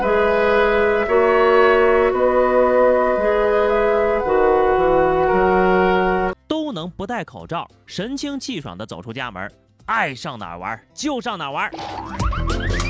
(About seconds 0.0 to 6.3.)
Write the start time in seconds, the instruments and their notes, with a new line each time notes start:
0.00 bassoon G#3, clarinet G#4, oboe B4, flute E5
1.07 bassoon A#3, clarinet F#4, oboe C#5
2.12 bassoon B3, oboe B4, flute D#5
3.16 bassoon G#3, clarinet G#4
3.68 flute E5
4.19 bassoon D#3, flute F#5
4.25 clarinet F#4
4.76 bassoon E3
5.27 bassoon F#3, oboe A#4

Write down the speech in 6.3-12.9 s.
都能不戴口罩，神清气爽地走出家门，爱上哪儿玩就上哪儿玩。